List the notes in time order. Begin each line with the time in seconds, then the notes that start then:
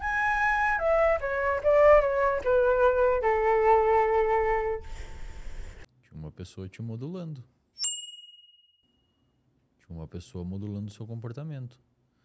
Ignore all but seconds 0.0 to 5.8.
0.00 G#5
0.78 E5
1.20 C#5
1.63 D5
2.01 C#5
2.44 B4
3.22 A4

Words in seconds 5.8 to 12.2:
Tinha uma pessoa te modulando. Tinha uma pessoa modulando o seu comportamento.